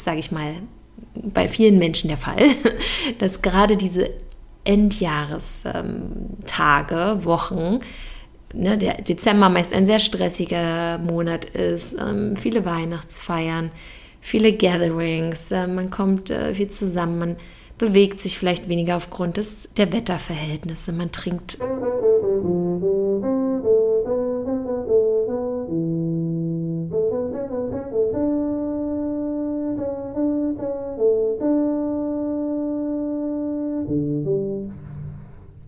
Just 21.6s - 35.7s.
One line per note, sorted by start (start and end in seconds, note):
21.60 21.80 C4
21.81 22.01 B3
22.01 22.21 A3
22.21 22.42 G3
22.42 22.80 F3
22.80 23.21 G3
23.21 23.62 C4
23.63 24.04 A3
24.04 24.45 B3
24.45 24.65 C4
24.65 24.86 B3
24.87 25.27 A3
25.27 25.67 B3
25.67 26.90 E3
26.91 27.10 A3
27.10 27.31 B3
27.32 27.50 C#4
27.50 27.70 B3
27.71 27.91 C#4
27.91 28.12 A3
28.13 29.76 D4
29.77 30.14 C#4
30.14 30.55 D4
30.58 30.97 C#4
30.97 31.38 A3
31.40 33.85 D4
33.87 34.24 D3
34.24 34.65 G3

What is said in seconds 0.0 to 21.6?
sage ich mal, bei vielen Menschen der Fall, dass gerade diese Endjahrestage, Wochen. Ne, der Dezember meist ein sehr stressiger Monat ist, ähm, viele Weihnachtsfeiern, viele Gatherings, äh, man kommt äh, viel zusammen, man bewegt sich vielleicht weniger aufgrund des, der Wetterverhältnisse, man trinkt